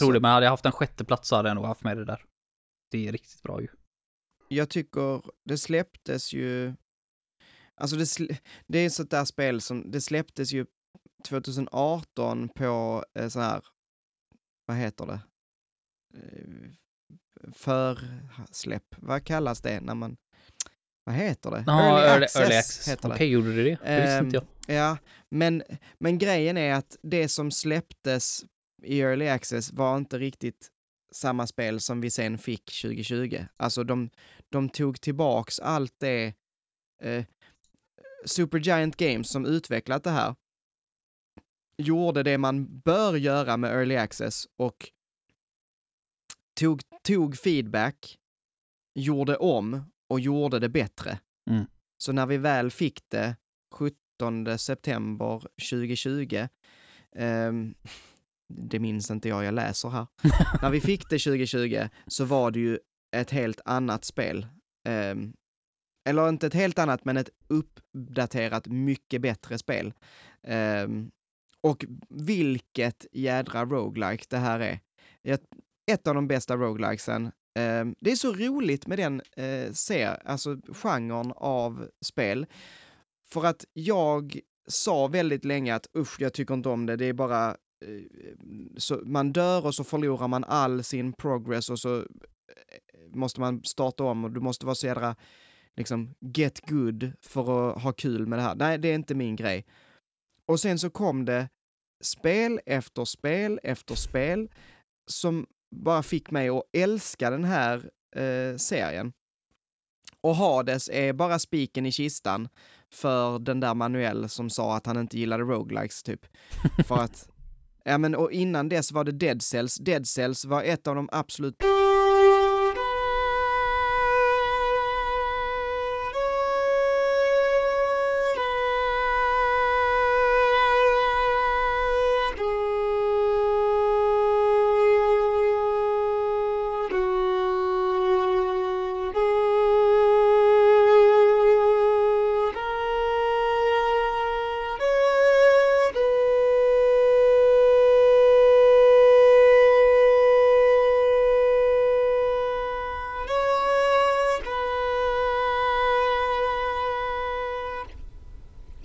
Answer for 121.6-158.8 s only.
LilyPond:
\new Staff \with { instrumentName = "violin" } { \time 4/4 \tempo 4 = 53 g'4 b'2. | cis''2 b'2~ | b'4. gis'2~ gis'8~ | gis'4. fis'2 gis'8~ |
gis'2~ gis'8 ais'4.~ | ais'8 cis''4 b'2~ b'8~ | b'1 | cis''4 b'2. | }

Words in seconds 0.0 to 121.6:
tror det, men hade jag haft en sjätte plats så hade jag nog haft med det där. Det är riktigt bra ju. Jag tycker det släpptes ju... Alltså det, sl- det är ett sånt där spel som, det släpptes ju 2018 på eh, sån här, vad heter det? Eh, Försläpp, vad kallas det när man, vad heter det? Ja, early, early access. heter Okej, det. gjorde du det? Det visste Ehm, inte jag. Ja, men, men grejen är att det som släpptes i Early Access var inte riktigt samma spel som vi sen fick 2020. Alltså de, de tog tillbaks allt det eh, Supergiant Games som utvecklat det här gjorde det man bör göra med Early Access och tog, tog feedback, gjorde om och gjorde det bättre. Mm. Så när vi väl fick det 17 september 2020, ehm, det minns inte jag, jag läser här. när vi fick det 2020 så var det ju ett helt annat spel. Ehm, eller inte ett helt annat, men ett uppdaterat, mycket bättre spel. Ehm, och vilket jädra roguelike det här är. Ett, ett av de bästa roguelikesen. Ehm, det är så roligt med den eh, ser, alltså genren av spel. För att jag sa väldigt länge att usch, jag tycker inte om det, det är bara eh, så man dör och så förlorar man all sin progress och så eh, måste man starta om och du måste vara så jädra liksom get good för att ha kul med det här. Nej, det är inte min grej. Och sen så kom det spel efter spel efter spel som bara fick mig att älska den här eh, serien. Och Hades är bara spiken i kistan för den där Manuel som sa att han inte gillade roguelikes typ. för att, ja men och innan dess var det Dead Cells. Dead Cells var ett av de absolut